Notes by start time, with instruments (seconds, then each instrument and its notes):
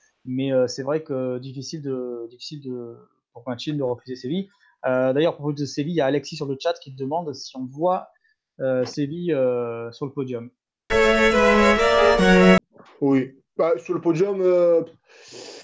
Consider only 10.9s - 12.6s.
10.90 cello A3, viola A4, violin C#5 E5
11.32 cello G#3, violin B4, viola B4
11.56 violin C#5
11.76 cello A#3, viola A#4, violin D5
11.96 viola G#4
12.17 cello F#3, viola A#4, violin C#5 F#5
12.40 violin E5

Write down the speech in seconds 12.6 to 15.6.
Oui. Bah, sur le podium, euh,